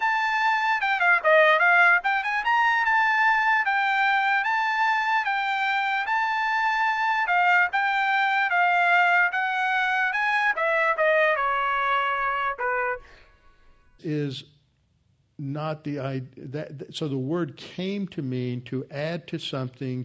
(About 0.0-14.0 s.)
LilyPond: \new Staff \with { instrumentName = "trumpet" } { \time 4/4 \tempo 4 = 148 a''2 g''8 f''8 dis''4 | f''4 g''8 gis''8 ais''4 a''4~ | a''4 g''2 a''4~ | a''4 g''2 a''4~ |
a''2 f''4 g''4~ | g''4 f''2 fis''4~ | fis''4 gis''4 e''4 dis''4 | cis''2. b'4 | }